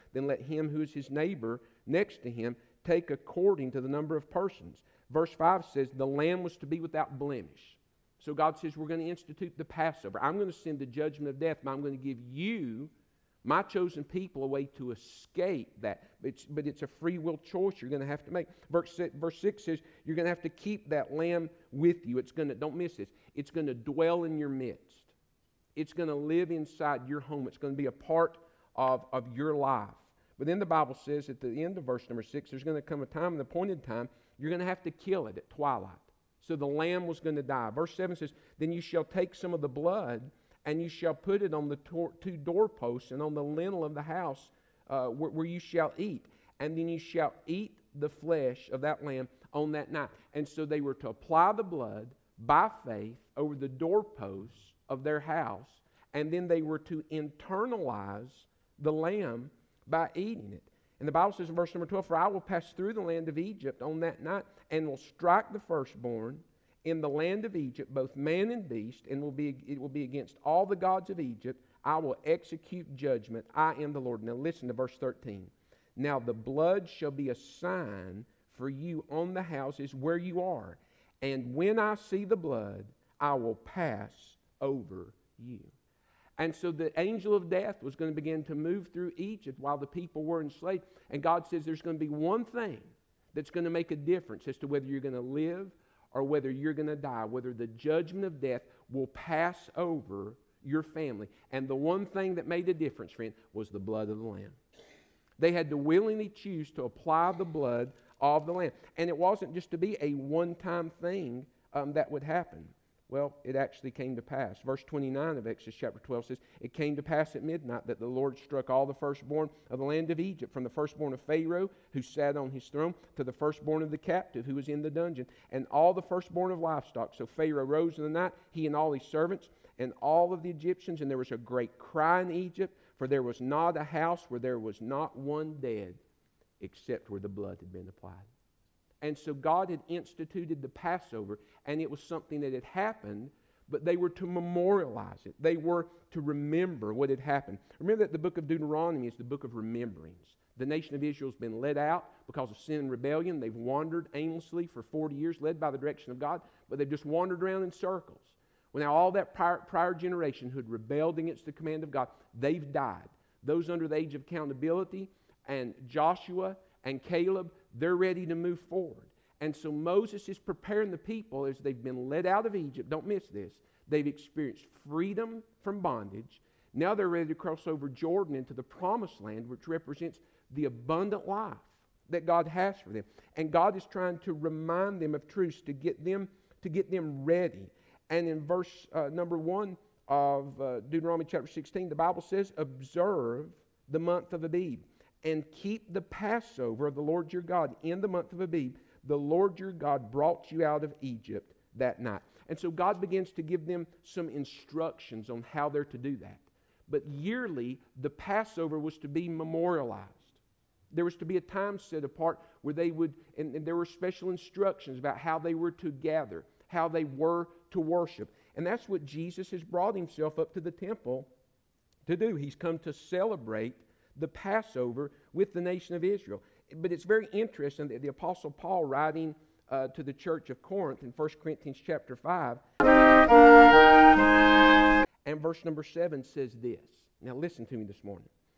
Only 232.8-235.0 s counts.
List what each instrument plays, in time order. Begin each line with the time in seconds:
232.80 bassoon C4, clarinet D#4, oboe G4, flute D#5
233.27 bassoon A#3, clarinet D4, oboe A#4, flute F5
233.71 bassoon D#3, clarinet D#4, flute G5
234.15 bassoon G#3, oboe C5, flute G#5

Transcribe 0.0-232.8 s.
then let him who is his neighbor next to him take according to the number of persons. Verse 5 says, The lamb was to be without blemish. So God says, We're going to institute the Passover. I'm going to send the judgment of death, but I'm going to give you, my chosen people, a way to escape that. It's, but it's a free will choice you're going to have to make. Verse 6, verse 6 says, You're going to have to keep that lamb with you. It's going to, don't miss this, it's going to dwell in your midst. It's going to live inside your home. It's going to be a part of, of your life. But then the Bible says at the end of verse number 6, there's going to come a time, an appointed time, you're going to have to kill it at twilight. So the lamb was going to die. Verse 7 says, Then you shall take some of the blood, and you shall put it on the two doorposts and on the lintel of the house uh, where, where you shall eat. And then you shall eat the flesh of that lamb on that night. And so they were to apply the blood by faith over the doorposts of their house, and then they were to internalize the lamb by eating it. And the Bible says in verse number 12, For I will pass through the land of Egypt on that night, and will strike the firstborn in the land of Egypt, both man and beast, and will be, it will be against all the gods of Egypt. I will execute judgment. I am the Lord. Now listen to verse 13. Now the blood shall be a sign for you on the houses where you are. And when I see the blood, I will pass over you. And so the angel of death was going to begin to move through Egypt while the people were enslaved. And God says there's going to be one thing that's going to make a difference as to whether you're going to live or whether you're going to die, whether the judgment of death will pass over your family. And the one thing that made a difference, friend, was the blood of the Lamb. They had to willingly choose to apply the blood of the Lamb. And it wasn't just to be a one time thing um, that would happen. Well, it actually came to pass. Verse 29 of Exodus chapter 12 says, It came to pass at midnight that the Lord struck all the firstborn of the land of Egypt, from the firstborn of Pharaoh, who sat on his throne, to the firstborn of the captive, who was in the dungeon, and all the firstborn of livestock. So Pharaoh rose in the night, he and all his servants, and all of the Egyptians, and there was a great cry in Egypt, for there was not a house where there was not one dead, except where the blood had been applied. And so God had instituted the Passover, and it was something that had happened, but they were to memorialize it. They were to remember what had happened. Remember that the book of Deuteronomy is the book of rememberings. The nation of Israel has been led out because of sin and rebellion. They've wandered aimlessly for 40 years, led by the direction of God, but they've just wandered around in circles. Well, now all that prior, prior generation who had rebelled against the command of God, they've died. Those under the age of accountability, and Joshua and Caleb, they're ready to move forward. And so Moses is preparing the people as they've been led out of Egypt. Don't miss this. They've experienced freedom from bondage. Now they're ready to cross over Jordan into the promised land, which represents the abundant life that God has for them. And God is trying to remind them of truths to get them to get them ready. And in verse uh, number one of uh, Deuteronomy chapter 16, the Bible says, Observe the month of Abib and keep the Passover of the Lord your God in the month of Abib. The Lord your God brought you out of Egypt that night. And so God begins to give them some instructions on how they're to do that. But yearly, the Passover was to be memorialized. There was to be a time set apart where they would, and, and there were special instructions about how they were to gather, how they were to worship. And that's what Jesus has brought himself up to the temple to do. He's come to celebrate the Passover with the nation of Israel. But it's very interesting that the Apostle Paul, writing uh, to the church of Corinth in 1 Corinthians chapter 5